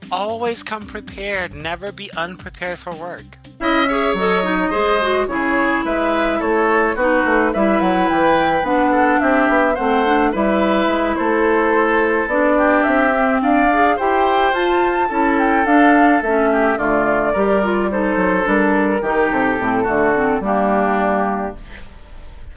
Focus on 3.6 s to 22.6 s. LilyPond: <<
  \new Staff \with { instrumentName = "flute" } { \time 4/4 \tempo 4 = 107 e''4 dis''2 cis''4 | e''4 cis''4 b'4 e''8 fis''8 | g''4 fis''4 e''4 fis''4 | e''4. c''2 d''8~ |
d''8 e''4 f''4 g''4 a''8~ | a''4 g''8 f''4 e''4 d''8~ | d''4. c''4 ais'4. | a'2 g'2 | }
  \new Staff \with { instrumentName = "oboe" } { \time 4/4 dis''8 cis''4. c''4 gis'4 | b'4 a'4 fis'4 b'4~ | b'4. a'8 g'4 c''4 | b'4. a'2~ a'8 |
g'4. d''4 c''4.~ | c''8 a'2~ a'8 g'8 f'8~ | f'8 ais'4 a'2 g'8~ | g'4 fis'4 d'2 | }
  \new Staff \with { instrumentName = "clarinet" } { \time 4/4 e'8 gis'8 a'8 dis'8 gis'8 fis'8 e'4~ | e'2 dis'4 e'4~ | e'4 d'2 c'8 d'8 | e'2.~ e'8 d'8~ |
d'4 c'4 gis'8 g'4 f'8~ | f'8 e'4 d'4 cis'4 a8~ | a8 g'8 f'8 dis'4 d'4 dis'8~ | dis'8 c'8 a8 c'8 ais2 | }
  \new Staff \with { instrumentName = "bassoon" } { \time 4/4 cis'4 fis4 gis4 cis4 | gis4 a4 b8 a8 g8 fis8 | e4 b4 c'8 b8 a4 | g4 gis8 a2 b8~ |
b8 c'4 d'4 e'4 f'8~ | f'8 cis'4 d'4 a4 d8~ | d8 g4. fis8 g4 dis8 | c8 a,8 d4 g2 | }
>>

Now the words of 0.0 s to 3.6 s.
Always come prepared. Never be unprepared for work.